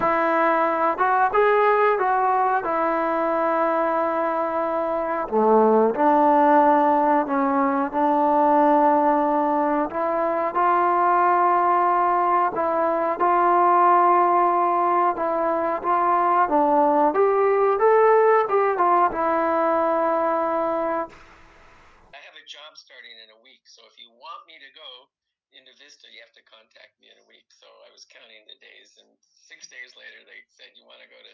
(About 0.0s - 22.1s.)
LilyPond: \new Staff \with { instrumentName = "trombone" } { \time 4/4 \tempo 4 = 91 e'4. fis'8 gis'4 fis'4 | e'1 | a4 d'2 cis'4 | d'2. e'4 |
f'2. e'4 | f'2. e'4 | f'4 d'4 g'4 a'4 | g'8 f'8 e'2. | }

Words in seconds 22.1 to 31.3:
I have a job starting in a week. So if you want me to go into Vista, you have to contact me in a week. So I was counting the days, and six days later they said you want to go to